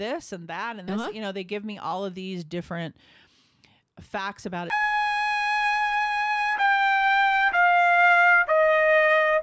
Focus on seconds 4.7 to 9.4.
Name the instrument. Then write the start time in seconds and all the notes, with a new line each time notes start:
trumpet
4.70 G#5
6.58 G5
7.52 F5
8.47 D#5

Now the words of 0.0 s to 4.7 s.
this and that and this." Uh-huh. You know, they give me all of these different facts about it.